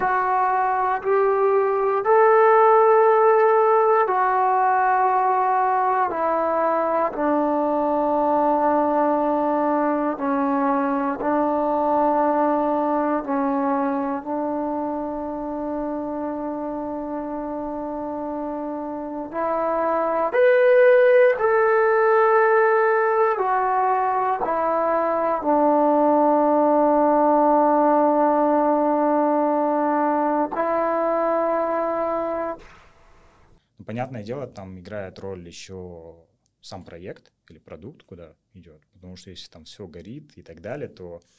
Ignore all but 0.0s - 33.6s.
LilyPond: \new Staff \with { instrumentName = "trombone" } { \time 4/4 \tempo 4 = 59 fis'4 g'4 a'2 | fis'2 e'4 d'4~ | d'2 cis'4 d'4~ | d'4 cis'4 d'2~ |
d'2. e'4 | b'4 a'2 fis'4 | e'4 d'2.~ | d'2 e'2 | }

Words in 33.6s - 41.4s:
Ну, понятное дело, там играет роль еще сам проект или продукт, куда идет. Потому что если там все горит и так далее, то